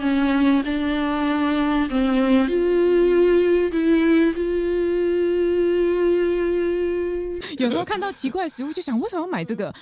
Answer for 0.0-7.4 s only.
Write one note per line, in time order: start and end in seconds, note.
0.00 0.62 C#4
0.65 1.89 D4
1.90 2.47 C4
2.47 3.71 F4
3.71 4.33 E4
4.35 7.41 F4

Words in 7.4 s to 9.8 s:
有时候看到奇怪的食物，就想为什么要买这个？